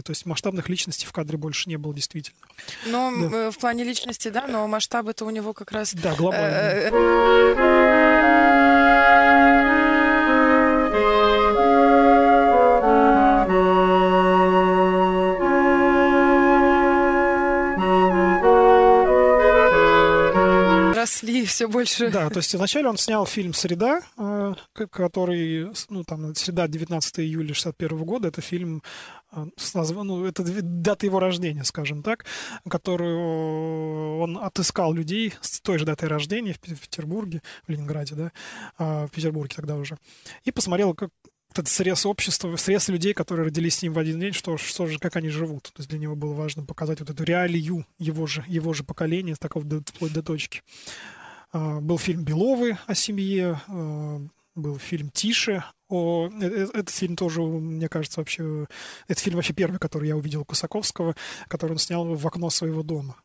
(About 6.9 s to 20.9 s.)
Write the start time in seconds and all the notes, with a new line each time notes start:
6.90 A#3 F4 A#4 C#5
7.21 F#4
7.54 C4 F4 G#4 D#5
7.87 D#4
8.19 C#4 F5
8.52 C#4
9.62 D#4 D#5
10.25 C4
10.89 G#3 G#4 C5
11.52 C#4 C#5 F5
12.50 B3
12.80 A3 C#4 F#5
13.13 G#3
13.45 F#3 F#4 A#5
15.36 C#4 F4 G#5
17.75 F#3 F#4 A#5
18.10 F4 G#5
18.39 A#3 F#4 F#5
19.05 B3 D#5
19.37 G#4 B4
19.52 A4
19.70 E3 G#4 C#5
20.31 F#3 F#4 A#4
20.64 E4